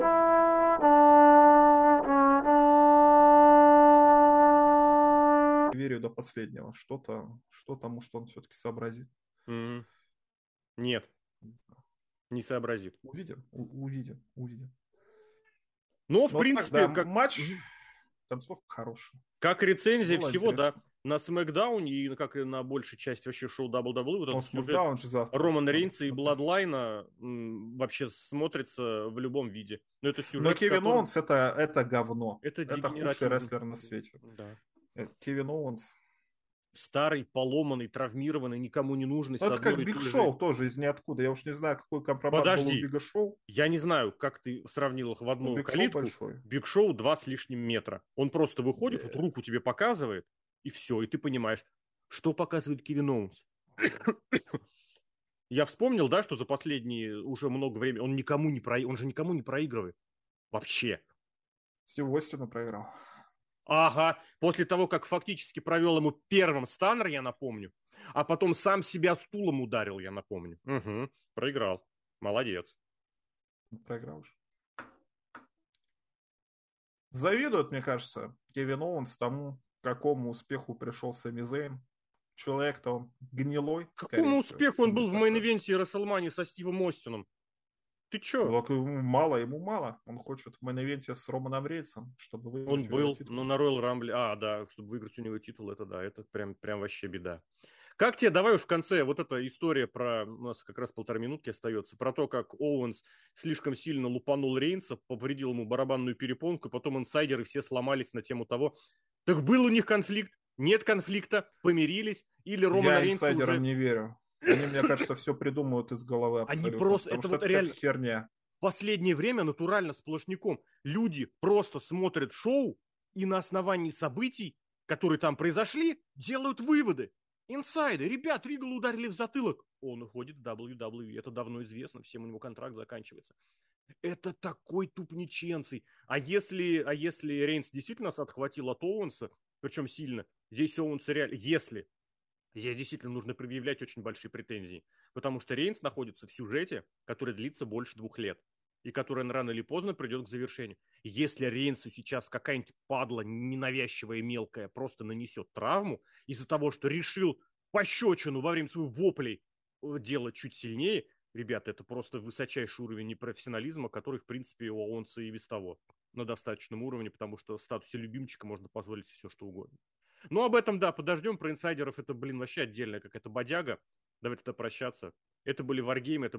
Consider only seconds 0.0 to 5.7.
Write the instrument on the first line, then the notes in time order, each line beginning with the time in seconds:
trombone
0.00 E4
0.80 D4
2.04 C#4
2.43 D4